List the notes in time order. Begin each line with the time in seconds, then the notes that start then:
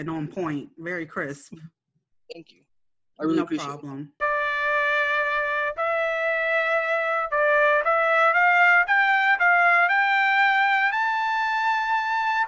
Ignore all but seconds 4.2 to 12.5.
4.20 D5
5.77 E5
7.31 D5
7.84 E5
8.33 F5
8.86 G5
9.39 F5
9.88 G5
10.91 A5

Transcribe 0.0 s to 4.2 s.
and on point, very crisp. Thank you. I really no appreciate it. problem.